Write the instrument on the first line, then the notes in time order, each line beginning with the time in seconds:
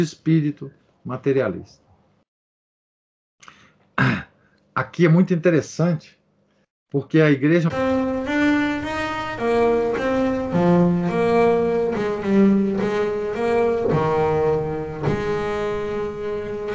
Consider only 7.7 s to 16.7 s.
double bass
7.71 C4
8.26 D4
8.82 D#4
9.38 A#3
9.97 C4
10.53 F3
11.09 A#3
11.95 G#3
12.23 G3
12.80 G#3
13.34 A#3
13.92 D#3
15.06 G#3